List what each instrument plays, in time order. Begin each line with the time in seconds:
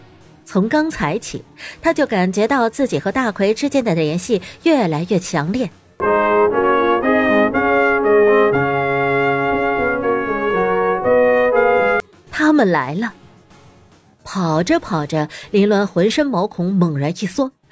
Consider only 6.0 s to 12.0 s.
6.00 tuba G#3, trombone D#4, horn G#4, trumpet C5
6.50 tuba A#3, trombone C#4, horn F#4, trumpet C#5
6.78 horn F4
7.01 tuba C4, horn D#4, trombone G#4, trumpet D#5
7.29 trombone G#3
7.50 trombone C#4, tuba C#4, horn G#4, trumpet F5
8.03 tuba G#3, trumpet D#5
8.27 trombone C4
8.51 tuba C#3, trombone C#4, trumpet F5
9.52 tuba C#4
9.78 tuba B3
10.01 tuba A#3, horn F#4, trumpet C#5
10.27 tuba G#3, horn G#4
10.49 tuba F#3, trombone F#4, horn A#4
11.01 tuba B3, horn B4, trumpet D#5
11.51 tuba A#3, trombone G#4, trumpet F5
11.78 tuba G#3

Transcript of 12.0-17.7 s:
他们来了。跑着跑着，林鸾浑身毛孔猛然一缩，